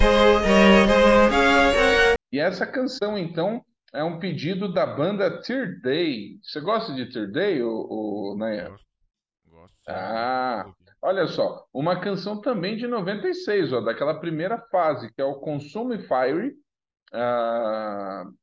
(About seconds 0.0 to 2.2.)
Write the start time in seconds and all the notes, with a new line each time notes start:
0.00 G#3 G#4 C5 D#5
0.43 G3 A#4 C#5
0.87 G#3 G#4 C5
1.29 C#4 C#5 F5
1.74 C4 A#4 F#5
1.94 A#3